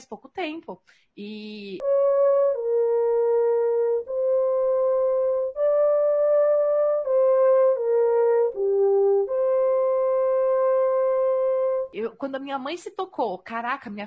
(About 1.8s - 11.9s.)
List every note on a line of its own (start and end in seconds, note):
1.80 2.54 C#5
2.54 4.04 A#4
4.06 5.55 C5
5.55 7.05 D5
7.05 7.76 C5
7.76 8.51 A#4
8.54 9.27 G4
9.27 11.90 C5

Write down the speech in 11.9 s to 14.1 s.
eu, quando a minha mãe se tocou, caraca, minha